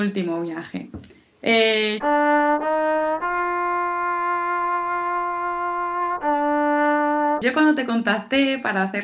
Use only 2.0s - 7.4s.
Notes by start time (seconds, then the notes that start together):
2.01 D4
2.60 D#4
3.21 F4
6.21 D4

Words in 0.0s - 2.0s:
último viaje. Eh,